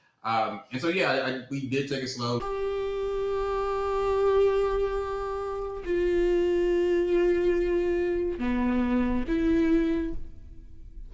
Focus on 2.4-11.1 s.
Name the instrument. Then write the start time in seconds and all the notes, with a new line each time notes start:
viola
2.40 G4
5.84 F4
8.38 B3
9.28 E4